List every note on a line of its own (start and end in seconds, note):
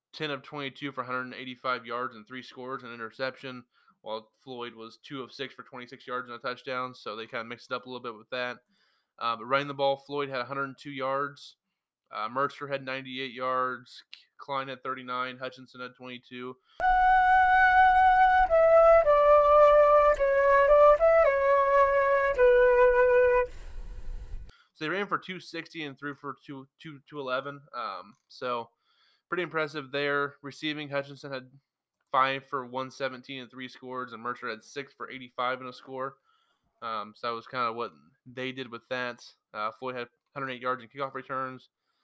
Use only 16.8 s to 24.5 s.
16.80 18.47 F#5
18.48 19.04 E5
19.04 20.15 D5
20.17 20.68 C#5
20.68 20.96 D5
20.99 21.24 E5
21.24 22.35 C#5
22.36 23.47 B4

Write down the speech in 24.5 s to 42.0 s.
So they ran for 260 and threw for 2, 2 211. Um, so pretty impressive there. Receiving, Hutchinson had five for 117 and three scores, and Mercer had six for 85 and a score. Um, so that was kind of what they did with that. Uh, Floyd had 108 yards in kickoff returns,